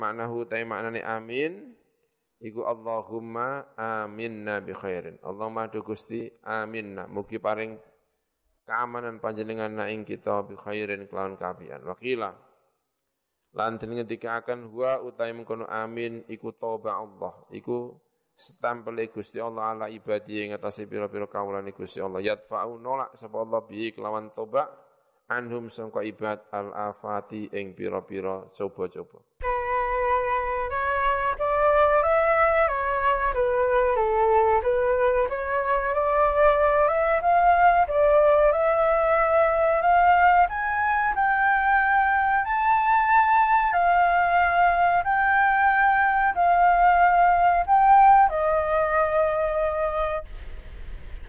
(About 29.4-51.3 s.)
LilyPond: \new Staff \with { instrumentName = "flute" } { \time 4/4 \tempo 4 = 92 b'2 cis''4 d''4 | e''4 cis''4 b'4 a'4 | b'4 cis''4 d''4. e''8 | f''4 d''4 e''2 |
f''4 gis''4 g''2 | a''2 f''2 | g''2 f''2 | g''4 dis''2. | }